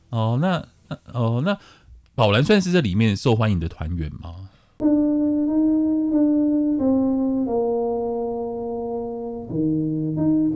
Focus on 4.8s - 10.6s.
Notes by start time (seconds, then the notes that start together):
4.80 D4
5.47 D#4
6.11 D4
6.79 C4
7.46 A#3
9.49 D#3
10.16 D#4